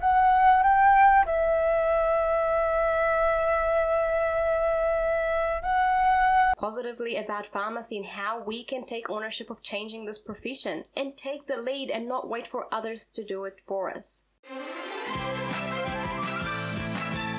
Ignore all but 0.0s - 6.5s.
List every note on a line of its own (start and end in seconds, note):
0.00 0.62 F#5
0.62 1.25 G5
1.25 5.62 E5
5.62 6.54 F#5